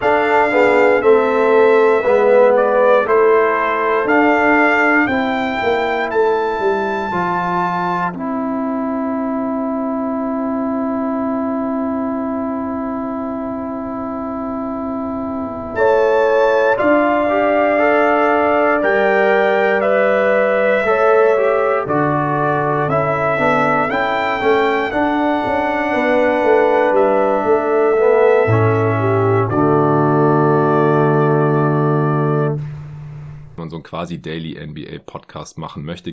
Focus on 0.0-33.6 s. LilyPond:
<<
  \new Staff \with { instrumentName = "trumpet" } { \time 4/4 \tempo 4 = 59 f''4 e''4. d''8 c''4 | f''4 g''4 a''2 | g''1~ | g''2.~ g''8 a''8~ |
a''8 f''2 g''4 e''8~ | e''4. d''4 e''4 g''8~ | g''8 fis''2 e''4.~ | e''4 d''2. | }
  \new Staff \with { instrumentName = "horn" } { \time 4/4 a'8 gis'8 a'4 b'4 a'4~ | a'4 c''2.~ | c''1~ | c''2.~ c''8 cis''8~ |
cis''8 d''2.~ d''8~ | d''8 cis''4 a'2~ a'8~ | a'4. b'4. a'4~ | a'8 g'8 fis'2. | }
  \new Staff \with { instrumentName = "trombone" } { \time 4/4 d'8 b8 c'4 b4 e'4 | d'4 e'2 f'4 | e'1~ | e'1~ |
e'8 f'8 g'8 a'4 ais'4 b'8~ | b'8 a'8 g'8 fis'4 e'8 d'8 e'8 | cis'8 d'2. b8 | cis'4 a2. | }
  \new Staff \with { instrumentName = "tuba" } { \time 4/4 d'4 a4 gis4 a4 | d'4 c'8 ais8 a8 g8 f4 | c'1~ | c'2.~ c'8 a8~ |
a8 d'2 g4.~ | g8 a4 d4 cis'8 b8 cis'8 | a8 d'8 cis'8 b8 a8 g8 a4 | a,4 d2. | }
>>